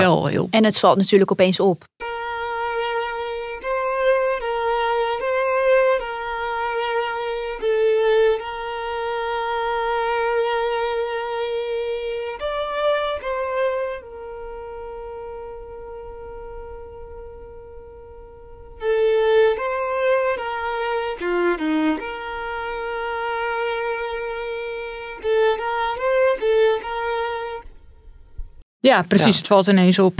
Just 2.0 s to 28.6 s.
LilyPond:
\new Staff \with { instrumentName = "violin" } { \time 4/4 \tempo 4 = 75 ais'2 c''4 ais'4 | c''4 ais'2 a'4 | ais'1~ | ais'4 d''4 c''4 ais'4~ |
ais'1~ | ais'4 a'4 c''4 ais'4 | f'8 dis'8 ais'2.~ | ais'4 a'8 ais'8 c''8 a'8 ais'4 | }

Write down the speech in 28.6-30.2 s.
Ja, precies. Ja. Het valt ineens op.